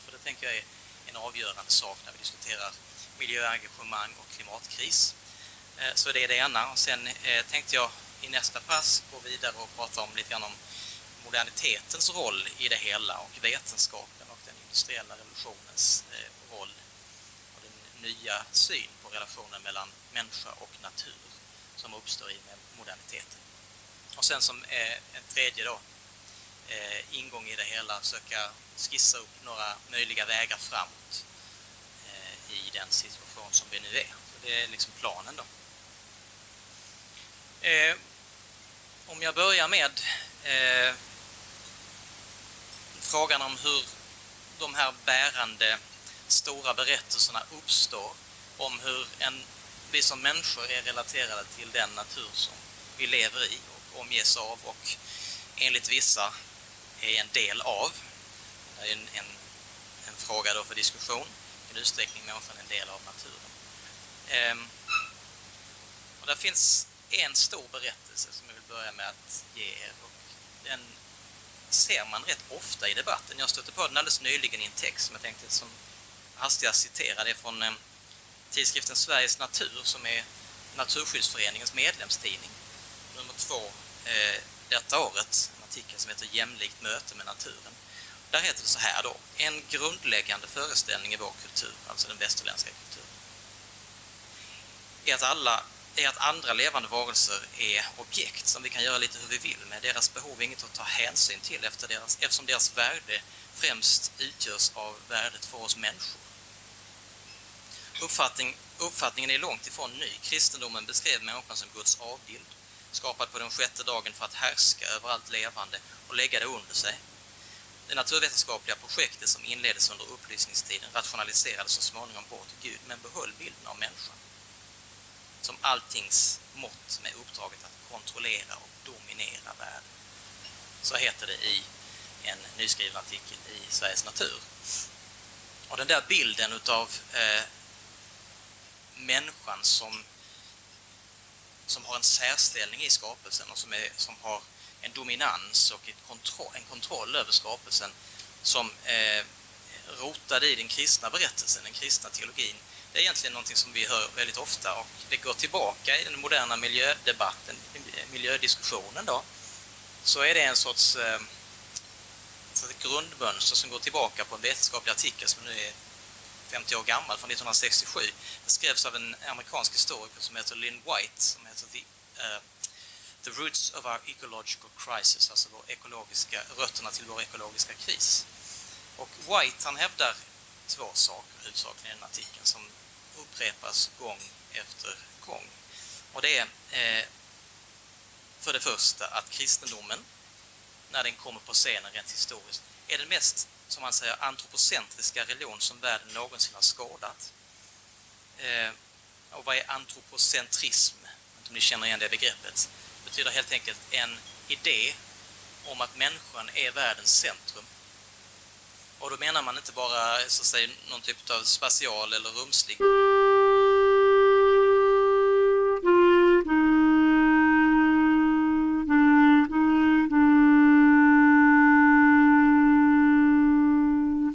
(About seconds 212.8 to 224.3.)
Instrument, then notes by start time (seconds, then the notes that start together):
clarinet
212.80 G4
215.82 F4
216.44 D#4
218.86 D4
219.47 D#4
220.08 D4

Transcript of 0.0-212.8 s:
För det tänker jag är en avgörande sak när vi diskuterar miljöengagemang och klimatkris. Eh, så det är det ena. Och sen eh, tänkte jag i nästa pass gå vidare och prata om lite grann om modernitetens roll i det hela och vetenskapen och den industriella revolutionens eh, roll och den nya syn på relationen mellan människa och natur som uppstår i moderniteten. Och sen som eh, en tredje då, eh, ingång i det hela söka skissa upp några möjliga vägar framåt i den situation som vi nu är. Så det är liksom planen då. Om jag börjar med eh, frågan om hur de här bärande stora berättelserna uppstår om hur en, vi som människor är relaterade till den natur som vi lever i och omges av och enligt vissa är en del av. Det är en, en, en fråga då för diskussion. I vilken utsträckning människan är en del av naturen. Eh, och där finns en stor berättelse som börja med att ge er. Och den ser man rätt ofta i debatten. Jag stötte på den alldeles nyligen i en text som jag tänkte som hastigast citera. Det är från eh, tidskriften Sveriges Natur som är Naturskyddsföreningens medlemstidning. Nummer två eh, detta året. En artikel som heter Jämlikt möte med naturen. Där heter det så här då. En grundläggande föreställning i vår kultur, alltså den västerländska kulturen, är att alla är att andra levande varelser är objekt som vi kan göra lite hur vi vill med. Deras behov är inget att ta hänsyn till efter deras, eftersom deras värde främst utgörs av värdet för oss människor. Uppfattning, uppfattningen är långt ifrån ny. Kristendomen beskrev människan som Guds avbild, skapad på den sjätte dagen för att härska över allt levande och lägga det under sig. Det naturvetenskapliga projektet som inleddes under upplysningstiden rationaliserade så småningom bort Gud men behöll bilden av människan som alltings mått med uppdraget att kontrollera och dominera världen. Så heter det i en nyskriven artikel i Sveriges Natur. Och den där bilden utav eh, människan som, som har en särställning i skapelsen och som, är, som har en dominans och kontroll, en kontroll över skapelsen som eh, rotad i den kristna berättelsen, den kristna teologin. Det är egentligen någonting som vi hör väldigt ofta och det går tillbaka i den moderna miljödebatten, miljödiskussionen då. Så är det en sorts eh, ett grundmönster som går tillbaka på en vetenskaplig artikel som nu är 50 år gammal, från 1967. Den skrevs av en amerikansk historiker som heter Lynn White, som heter The, uh, The Roots of Our Ecological Crisis, alltså vår ekologiska, rötterna till vår ekologiska kris. Och White han hävdar två saker huvudsakligen i den artikeln som upprepas gång efter gång. Och det är eh, för det första att kristendomen, när den kommer på scenen rent historiskt, är den mest, som man säger, antropocentriska religion som världen någonsin har skådat. Eh, och vad är antropocentrism? Om ni känner igen det begreppet. Det betyder helt enkelt en idé om att människan är världens centrum och då menar man inte bara så att säga, någon typ av spatial eller rumslig